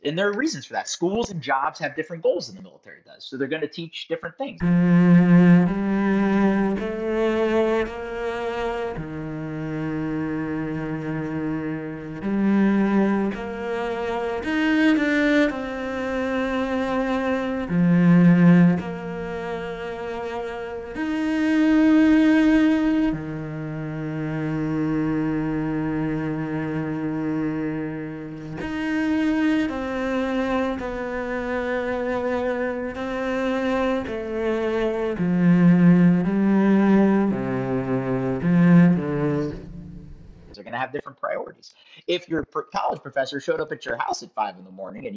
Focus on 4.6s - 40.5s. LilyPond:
\new Staff \with { instrumentName = "cello" } { \time 4/4 \tempo 4 = 55 f4 g4 a4 ais4 | dis2. g4 | ais4 dis'8 d'8 c'2 | f4 ais2 dis'4~ |
dis'4 dis2.~ | dis2 dis'4 c'4 | b2 c'4 a4 | f4 g4 c4 f8 d8 | }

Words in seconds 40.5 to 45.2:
They're going to have different priorities. If your college professor showed up at your house at five in the morning and